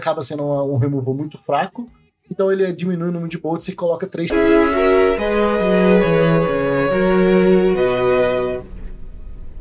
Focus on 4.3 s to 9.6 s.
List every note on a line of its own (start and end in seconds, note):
4.30 5.16 C#4
4.30 4.71 E4
4.30 4.73 G#4
4.30 5.18 E5
4.71 5.14 F#4
4.71 5.18 A#4
5.17 5.59 G#3
5.17 6.89 G#4
5.17 6.90 B4
5.17 6.00 D#5
5.59 6.02 F#3
6.00 6.46 E3
6.00 7.72 C#5
6.47 6.90 C#3
6.89 7.74 F#3
6.89 8.61 F#4
6.89 7.75 A#4
7.74 8.60 B2
7.74 8.60 B4
7.74 8.61 D#5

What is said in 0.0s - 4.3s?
acaba sendo um, um removal muito fraco. Então ele diminui o número de bolts e coloca três